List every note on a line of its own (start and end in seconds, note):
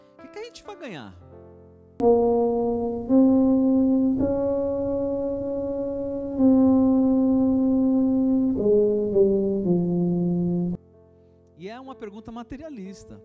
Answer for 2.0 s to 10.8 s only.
2.00 3.08 A#3
3.08 4.17 C4
4.19 6.37 C#4
6.37 8.56 C4
8.58 9.12 G#3
9.12 9.64 G3
9.64 10.73 F3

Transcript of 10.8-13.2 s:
E é uma pergunta materialista.